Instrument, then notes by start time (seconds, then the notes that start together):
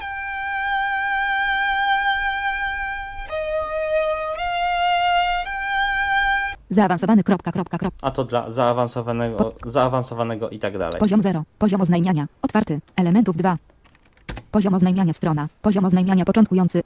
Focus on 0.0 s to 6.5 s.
violin
0.00 G5
3.29 D#5
4.37 F5
5.45 G5